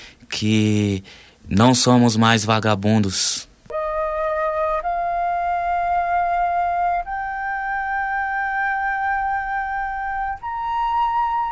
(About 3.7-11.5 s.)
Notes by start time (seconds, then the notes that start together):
3.70 D#5
4.82 F5
7.05 G5
10.41 A#5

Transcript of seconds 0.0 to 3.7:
que não somos mais vagabundos,